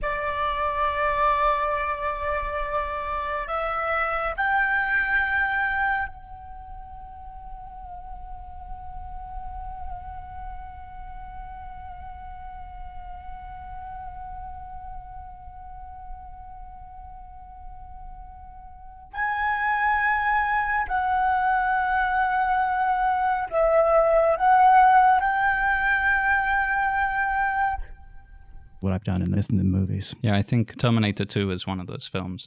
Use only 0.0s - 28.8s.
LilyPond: \new Staff \with { instrumentName = "flute" } { \time 4/4 \tempo 4 = 69 d''1 | e''4 g''2 fis''4~ | fis''1~ | fis''1~ |
fis''1~ | fis''2 gis''2 | fis''2. e''4 | fis''4 g''2. | }